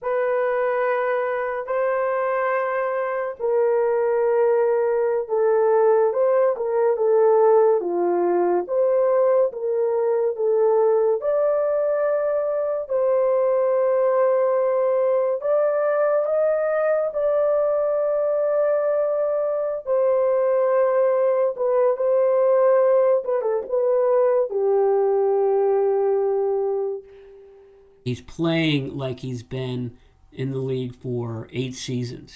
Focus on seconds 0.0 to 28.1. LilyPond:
\new Staff \with { instrumentName = "horn" } { \time 4/4 \tempo 4 = 71 b'2 c''2 | ais'2~ ais'16 a'4 c''8 ais'16~ | ais'16 a'4 f'4 c''4 ais'8.~ | ais'16 a'4 d''2 c''8.~ |
c''2~ c''16 d''4 dis''8.~ | dis''16 d''2.~ d''16 c''8~ | c''4. b'8 c''4. b'16 a'16 | b'4 g'2. | }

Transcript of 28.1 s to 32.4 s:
he's playing like he's been in the league for eight seasons.